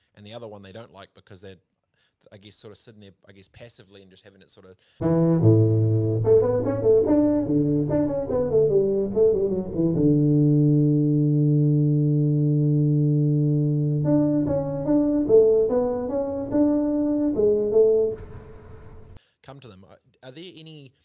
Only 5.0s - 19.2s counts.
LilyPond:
\new Staff \with { instrumentName = "tuba" } { \time 4/4 \tempo 4 = 146 e4 a,2 a8 b8 | cis'8 a8 d'4 d4 d'8 cis'8 | b8 a8 g4 a8 g8 fis8 e8 | d1~ |
d1~ | d2 d'4 cis'4 | d'4 a4 b4 cis'4 | d'2 gis4 a4 | }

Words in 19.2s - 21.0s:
come to them. Are, are there any?